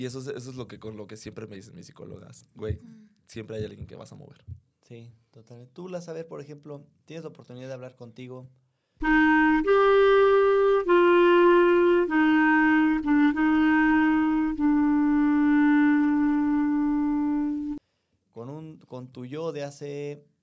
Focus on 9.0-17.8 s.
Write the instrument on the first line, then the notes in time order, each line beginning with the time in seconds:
clarinet
9.01 D#4
9.64 G4
10.85 F4
12.07 D#4
13.03 D4
13.33 D#4
14.55 D4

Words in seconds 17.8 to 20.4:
con, un, con tu yo de hace,